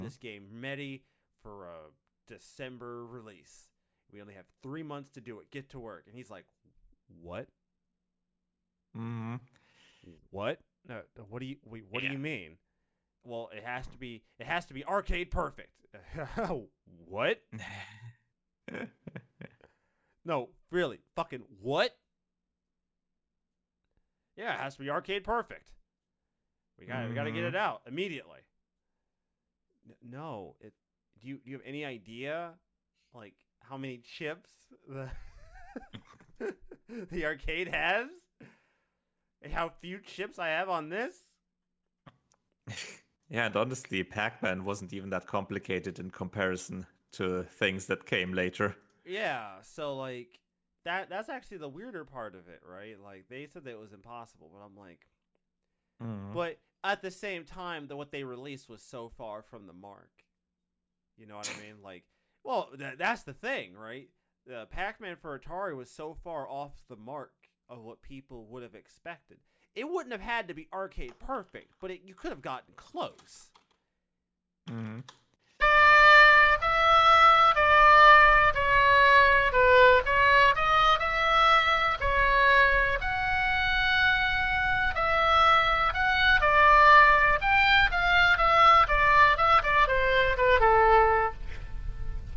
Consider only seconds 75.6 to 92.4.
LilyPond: \new Staff \with { instrumentName = "oboe" } { \time 4/4 \tempo 4 = 122 d''2 e''2 | d''2 cis''2 | b'4 cis''4 dis''4 e''4~ | e''4 cis''2 fis''4~ |
fis''2. e''4~ | e''4 fis''4 d''2 | g''4 f''4 e''4 d''4 | e''8 d''8 c''4 b'8 a'4. | }